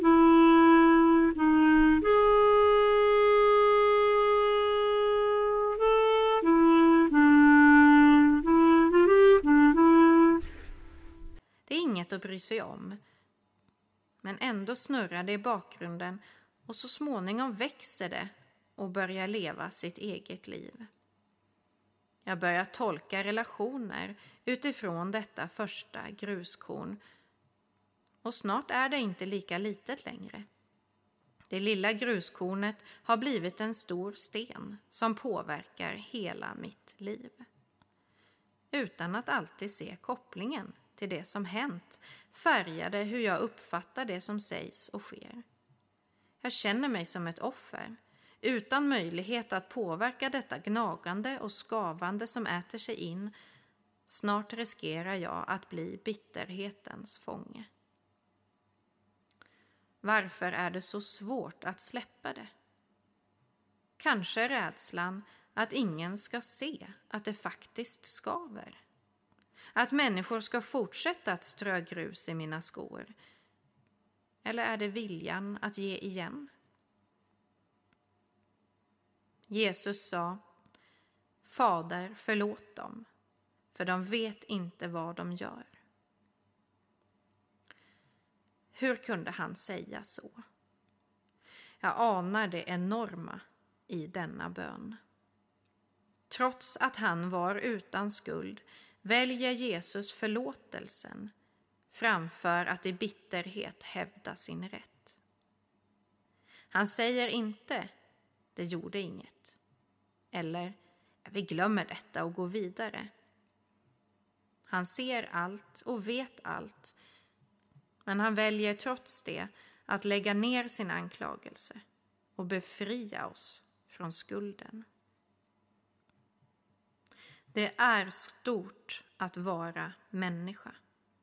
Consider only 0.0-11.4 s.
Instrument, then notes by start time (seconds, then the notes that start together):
clarinet
0.00 E4
1.35 D#4
2.01 G#4
5.77 A4
6.42 E4
7.10 D4
8.42 E4
8.90 F4
9.06 G4
9.43 D4
9.73 E4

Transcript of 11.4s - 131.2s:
Det är inget att bry sig om. Men ändå snurrar det i bakgrunden och så småningom växer det och börjar leva sitt eget liv. Jag börjar tolka relationer utifrån detta första gruskorn och snart är det inte lika litet längre. Det lilla gruskornet har blivit en stor sten som påverkar hela mitt liv. Utan att alltid se kopplingen till det som hänt färgade hur jag uppfattar det som sägs och sker. Jag känner mig som ett offer utan möjlighet att påverka detta gnagande och skavande som äter sig in, snart riskerar jag att bli bitterhetens fånge. Varför är det så svårt att släppa det? Kanske rädslan att ingen ska se att det faktiskt skaver. Att människor ska fortsätta att strö grus i mina skor. Eller är det viljan att ge igen? Jesus sa Fader, förlåt dem, för de vet inte vad de gör. Hur kunde han säga så? Jag anar det enorma i denna bön. Trots att han var utan skuld väljer Jesus förlåtelsen framför att i bitterhet hävda sin rätt. Han säger inte det gjorde inget. Eller, vi glömmer detta och går vidare. Han ser allt och vet allt, men han väljer trots det att lägga ner sin anklagelse och befria oss från skulden. Det är stort att vara människa.